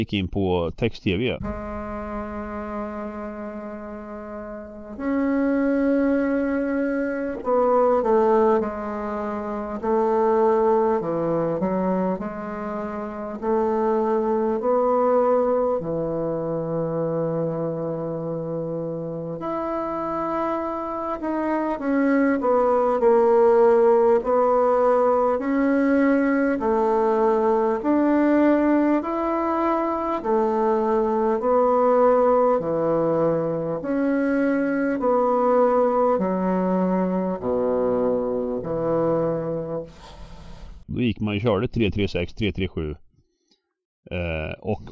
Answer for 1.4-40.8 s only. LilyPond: \new Staff \with { instrumentName = "bassoon" } { \time 4/4 \tempo 4 = 50 gis2. cis'4~ | cis'4 b8 a8 gis4 a4 | e8 fis8 gis4 a4 b4 | e2. e'4~ |
e'8 dis'8 cis'8 b8 ais4 b4 | cis'4 a4 d'4 e'4 | a4 b4 e4 cis'4 | b4 fis4 b,4 e4 | }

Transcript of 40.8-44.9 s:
Då gick man och körde 336, 337 eh, och,